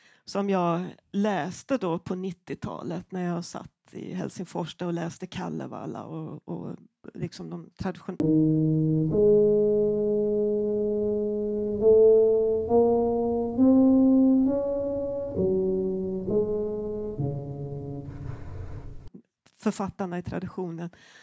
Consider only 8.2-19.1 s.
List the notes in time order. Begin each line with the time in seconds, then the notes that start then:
8.20 D#3
9.11 G#3
11.80 A3
12.68 A#3
13.57 C4
14.45 C#4
15.36 F#3
16.29 G#3
17.18 C#3